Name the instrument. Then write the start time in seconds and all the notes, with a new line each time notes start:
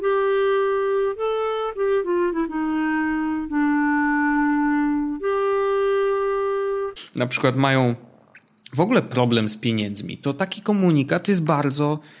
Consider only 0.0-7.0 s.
clarinet
0.00 G4
1.16 A4
1.75 G4
2.03 F4
2.32 E4
2.48 D#4
3.47 D4
5.20 G4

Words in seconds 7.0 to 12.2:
na przykład mają w ogóle problem z pieniędzmi, to taki komunikat jest bardzo